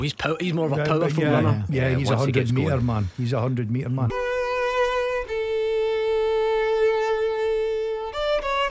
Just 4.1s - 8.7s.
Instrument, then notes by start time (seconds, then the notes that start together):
violin
4.10 B4
5.28 A4
8.12 D5
8.42 C#5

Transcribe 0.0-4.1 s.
He's pow- he's more of a yeah, powerful yeah, runner. Yeah, Yeah, he's a once he hundred meter going. man. He's a hundred meter man.